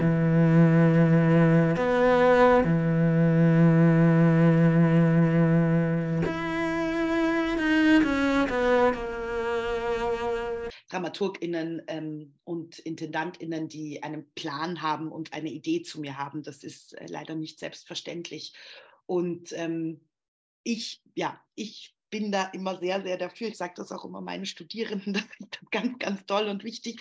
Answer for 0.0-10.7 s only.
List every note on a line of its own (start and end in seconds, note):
0.00 1.76 E3
1.76 2.64 B3
2.64 6.22 E3
6.25 7.58 E4
7.58 8.02 D#4
8.03 8.47 C#4
8.49 8.93 B3
8.93 10.70 A#3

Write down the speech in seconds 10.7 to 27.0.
DramaturgInnen ähm, und IntendantInnen, die einen Plan haben und eine Idee zu mir haben. Das ist äh, leider nicht selbstverständlich. Und ähm, ich, ja, ich bin da immer sehr, sehr dafür. Ich sage das auch immer meinen Studierenden, dass ich das ganz, ganz toll und wichtig